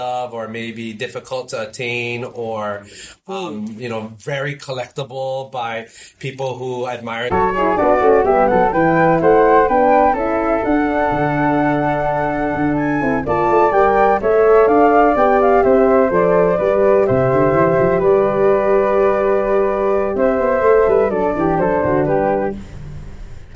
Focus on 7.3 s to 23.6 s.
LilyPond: <<
  \new Staff \with { instrumentName = "flute" } { \time 4/4 \tempo 4 = 126 cis''4 d''4 e''8 fis''8 g''4 | fis''4 g''4 e''4 fis''4~ | fis''2.~ fis''8 gis''8~ | gis''8 a''4 g''4 e''4 f''8~ |
f''8 g''8 f''8 e''4 d''4.~ | d''8 e''2 d''4.~ | d''2. e''4~ | e''4 d''4 c''4 b'4 | }
  \new Staff \with { instrumentName = "flute" } { \time 4/4 a'8 gis'8 fis'4 g'8 a'8 b'4 | c''4 b'4 a'2~ | a'1~ | a'8 d''2 cis''4 d''8~ |
d''4. c''2 b'8~ | b'8 c''2 b'4.~ | b'2. c''4~ | c''8 b'8 a'8 g'8 a'8 fis'8 g'4 | }
  \new Staff \with { instrumentName = "horn" } { \time 4/4 fis'8 e'8 d'8 cis'8 b4 e'4~ | e'4 d'4 e'4 d'4~ | d'1 | e'8 f'4 ais'4 a'4.~ |
a'8 g'2 a'4 g'8~ | g'1~ | g'1 | a'4 d'2. | }
  \new Staff \with { instrumentName = "tuba" } { \time 4/4 fis4 b8 a8 g8 fis8 e4 | a4 b4 cis'4 d'4 | d2. d'4 | c'8 ais8 a8 g4 a4 d'8~ |
d'8 b4 c'4 f4 g8~ | g8 c8 d8 e8 f8 g4.~ | g2. c'8 b8 | a8 g8 fis8 e8 fis8 d8 g4 | }
>>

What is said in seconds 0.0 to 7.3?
of, or maybe difficult to attain, or um, you know, very collectible by people who admire